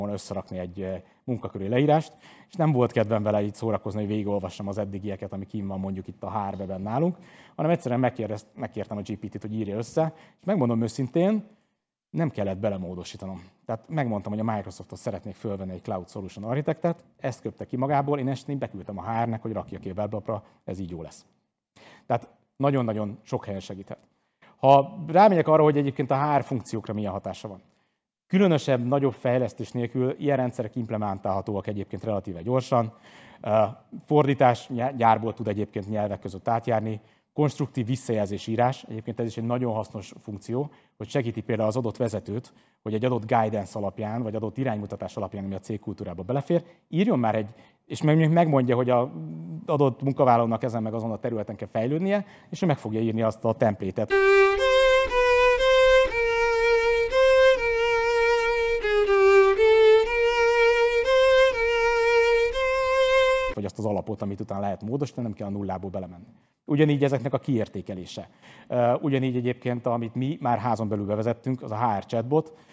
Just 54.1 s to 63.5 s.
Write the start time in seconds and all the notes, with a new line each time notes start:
54.10 G4
54.58 C5
55.09 B4
55.58 C5
56.10 A#4
57.10 C5
57.56 A#4
58.82 G#4
59.06 G4
59.56 A4
60.05 A#4
61.04 C5
61.52 A#4
62.53 C5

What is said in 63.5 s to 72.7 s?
vagy azt az alapot, amit utána lehet módosítani, nem kell a nullából belemenni. Ugyanígy ezeknek a kiértékelése. Ugyanígy egyébként, amit mi már házon belül bevezettünk, az a HR chatbot,